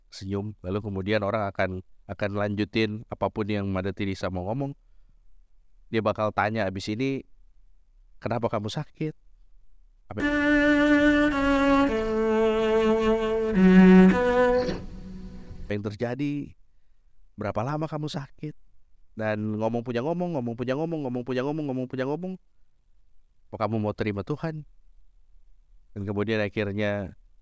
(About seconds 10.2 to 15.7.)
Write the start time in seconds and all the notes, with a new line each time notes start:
10.20 D4
11.31 C#4
11.87 A3
13.54 F#3
14.12 B3